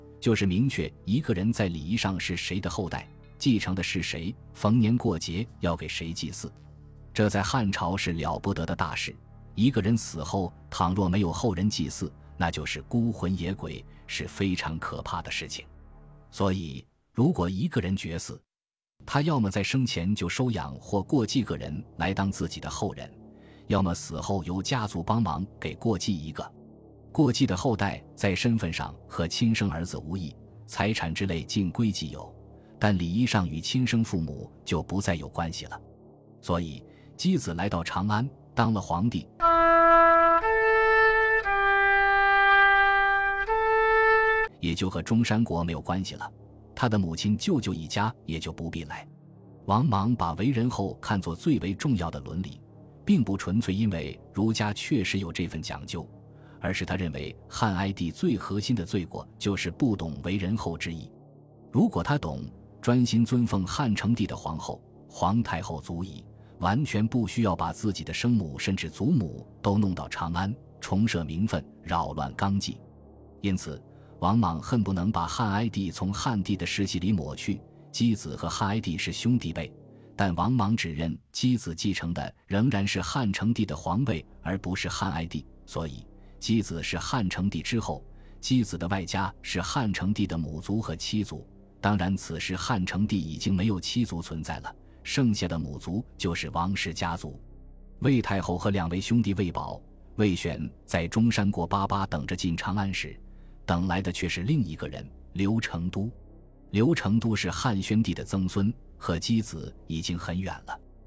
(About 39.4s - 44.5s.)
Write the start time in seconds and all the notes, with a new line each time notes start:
39.40 E4
40.41 A4
41.43 G4
43.47 A4